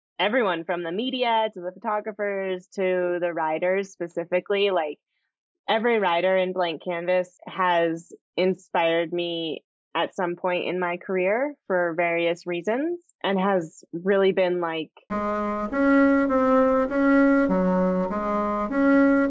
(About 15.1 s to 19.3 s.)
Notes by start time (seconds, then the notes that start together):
15.10 G#3
15.71 C#4
16.28 C4
16.88 C#4
17.48 F#3
18.09 G#3
18.69 C#4